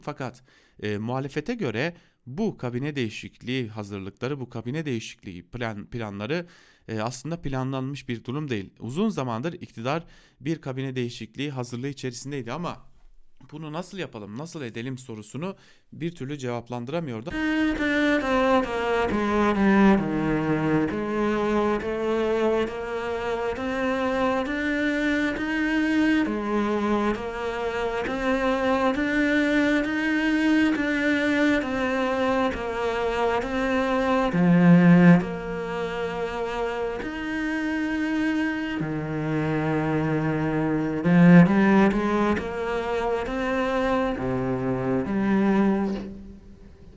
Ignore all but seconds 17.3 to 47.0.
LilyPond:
\new Staff \with { instrumentName = "cello" } { \time 4/4 \tempo 4 = 67 dis'8 d'8 c'8 ais8 gis8 g8 dis4 | gis4 a4 ais4 c'4 | d'4 dis'4 gis4 ais4 | c'4 d'4 dis'4 d'4 |
c'4 ais4 c'4 f4 | ais2 dis'2 | dis2~ dis8 f8 g8 gis8 | ais4 c'4 c4 g4 | }